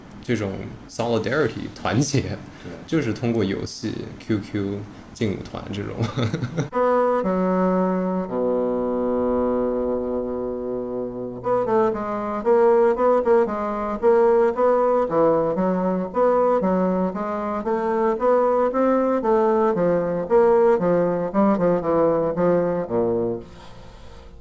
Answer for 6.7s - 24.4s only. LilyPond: \new Staff \with { instrumentName = "bassoon" } { \time 4/4 \tempo 4 = 115 b4 fis2 b,4~ | b,1~ | b,4 b8 a8 gis4 ais4 | b8 ais8 gis4 ais4 b4 |
e4 fis4 b4 fis4 | gis4 a4 b4 c'4 | a4 f4 ais4 f4 | g8 f8 e4 f4 ais,4 | }